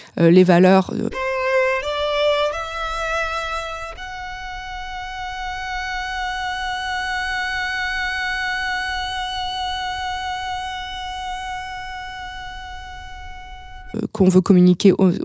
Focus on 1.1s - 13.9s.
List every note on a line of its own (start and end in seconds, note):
1.13 1.82 C5
1.82 2.52 D5
2.52 3.94 E5
3.96 13.94 F#5